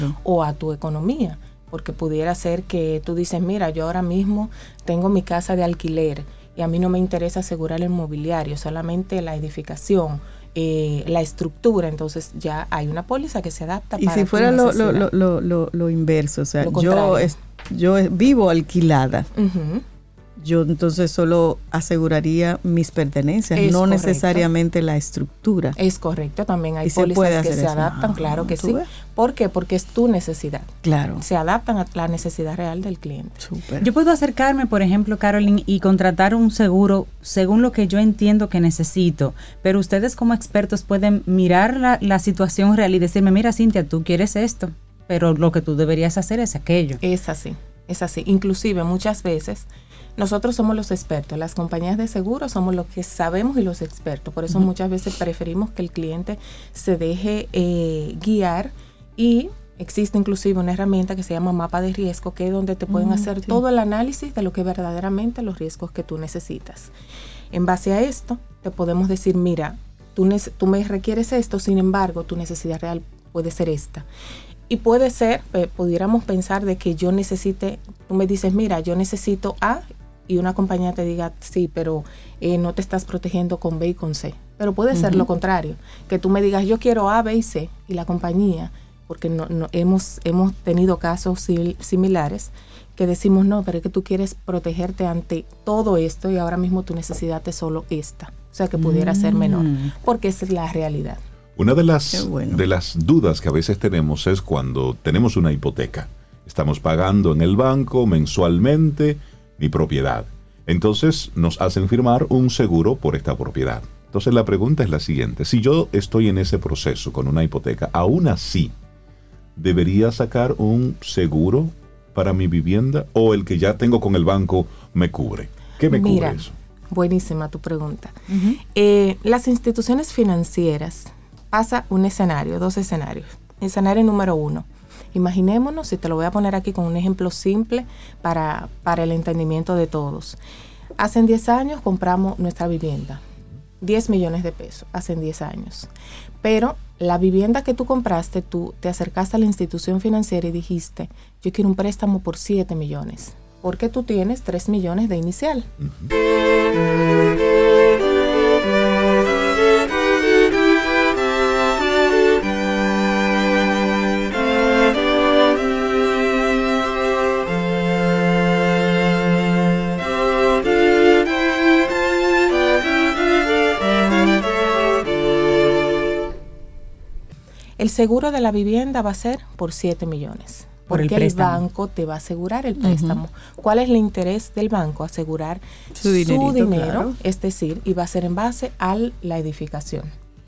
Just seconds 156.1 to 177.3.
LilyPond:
<<
  \new Staff \with { instrumentName = "violin" } { \time 4/4 \tempo 4 = 95 c''4 b'4 c''4 d''4~ | d''4 e''4 fis''4 g''4 | a''2 g''2~ | g''4 f''4 d''4 e''4~ |
e''2 f''2~ | f''2 e''4 f''4 | g''4 a''4 g''4 f''4 | e''8 f''16 g''16 e''4 d''2 | }
  \new Staff \with { instrumentName = "violin" } { \time 4/4 a'4. gis'8 a'4 g'8 a'8 | b'4. a'8 b'8 a'8 g'8 b'8 | e''4 d''8 a'8 b'2~ | b'4 c''4 g'2~ |
g'4 c''2.~ | c''2. a'4 | c''2 d''8 e''4 d''8~ | d''8 cis''16 d''16 cis''4 a'2 | }
  \new Staff \with { instrumentName = "viola" } { \time 4/4 e'2. d'4 | g'4. a'8 g'8 fis'8 e'8 g'8~ | g'4 fis'4 d'2~ | d'4 c'4 d'4 c'4~ |
c'4 g'4 a'2~ | a'2 g'4 f'4 | e'4 f'4. e'8 f'8 a'8 | ais'8 e'8 a'8 g'8 f'2 | }
  \new Staff \with { instrumentName = "cello" } { \time 4/4 a4 e4 a4 b4 | g4 cis'4 dis'4 e'4 | c'4 d'4 g2~ | g4 a4 b4 c'4~ |
c'2 f2~ | f2 c'4 d'4 | e'4 f'4 b8 cis'8 d'4 | g4 a4 d2 | }
>>